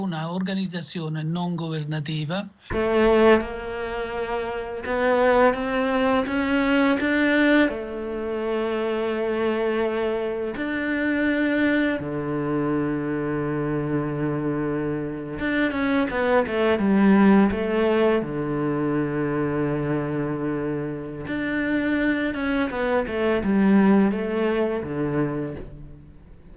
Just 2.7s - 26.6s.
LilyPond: \new Staff \with { instrumentName = "cello" } { \time 4/4 \tempo 4 = 84 a4 ais2 b4 | c'4 cis'4 d'4 a4~ | a2. d'4~ | d'4 d2.~ |
d4.~ d16 d'8 cis'8 b8 a8 g16~ | g8. a4 d2~ d16~ | d2 d'4. cis'8 | b8 a8 g4 a4 d4 | }